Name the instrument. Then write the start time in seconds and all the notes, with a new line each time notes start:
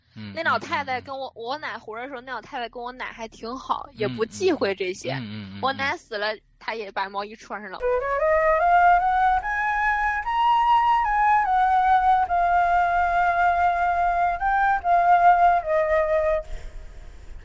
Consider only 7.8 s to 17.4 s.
flute
7.80 B4
7.99 C#5
8.19 D#5
8.59 F5
8.99 F#5
9.41 G#5
10.24 A#5
11.04 G#5
11.44 F#5
12.28 F5
14.39 G5
14.83 F5
15.62 D#5